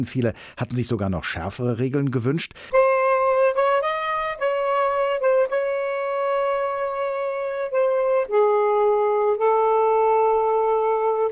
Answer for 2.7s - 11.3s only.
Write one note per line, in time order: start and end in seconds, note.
2.72 3.54 C5
3.54 3.81 C#5
3.81 4.37 D#5
4.38 5.20 C#5
5.20 5.48 C5
5.49 7.71 C#5
7.71 8.26 C5
8.28 9.37 G#4
9.37 11.31 A4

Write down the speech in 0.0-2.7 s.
Viele hatten sich sogar noch schärfere Regeln gewünscht.